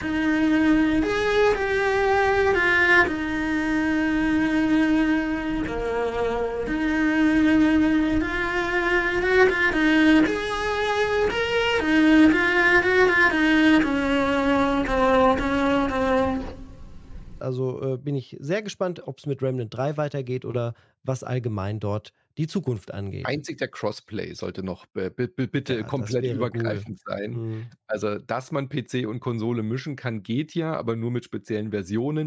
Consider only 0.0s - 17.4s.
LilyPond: \new Staff \with { instrumentName = "cello" } { \time 4/4 \tempo 4 = 117 dis'2 gis'4 g'4~ | g'4 f'4 dis'2~ | dis'2. ais4~ | ais4 dis'2. |
f'2 fis'8 f'8 dis'4 | gis'2 ais'4 dis'4 | f'4 fis'8 f'8 dis'4 cis'4~ | cis'4 c'4 cis'4 c'4 | }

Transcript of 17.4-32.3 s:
Also äh, bin ich sehr gespannt, ob es mit Remnant 3 weitergeht oder was allgemein dort die Zukunft angeht. Einzig der Crossplay sollte noch bitte ja, komplett übergreifend cool. sein. Mhm. Also, dass man PC und Konsole mischen kann, geht ja, aber nur mit speziellen Versionen.